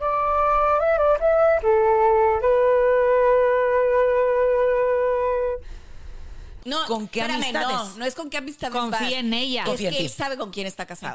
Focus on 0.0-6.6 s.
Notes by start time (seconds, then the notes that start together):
0.00 D5
0.79 E5
0.97 D5
1.20 E5
1.62 A4
2.41 B4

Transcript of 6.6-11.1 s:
No, ¿Con qué espérame, amistades? No, no es con qué amistades Confía vas. en ella. Es que él sabe con quién está casado.